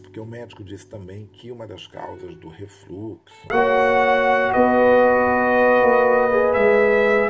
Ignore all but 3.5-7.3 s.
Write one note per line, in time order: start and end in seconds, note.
3.50 4.52 A#3
3.50 6.30 F#4
3.50 4.52 C#5
3.50 4.52 F#5
4.52 5.82 B3
4.52 7.30 B4
4.52 6.53 D#5
5.82 6.56 A#3
6.30 7.30 G#4
6.53 7.30 G#3
6.53 7.29 E5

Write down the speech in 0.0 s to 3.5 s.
porque o médico disse também que uma das causas do refluxo,